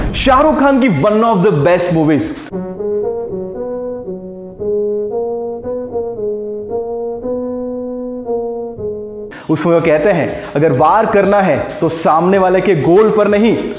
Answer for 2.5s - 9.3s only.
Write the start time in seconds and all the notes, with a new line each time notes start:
2.51 F#3
2.77 G#3
3.02 A#3
3.30 F#3
3.54 B3
4.05 F#3
4.58 G#3
5.10 A#3
5.63 B3
5.91 A#3
6.15 G#3
6.69 A#3
7.21 B3
8.25 A#3
8.77 G#3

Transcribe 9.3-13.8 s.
उसमें वो कहते हैं? अगर वार करना है तो सामने वाले के गोल पर नहीं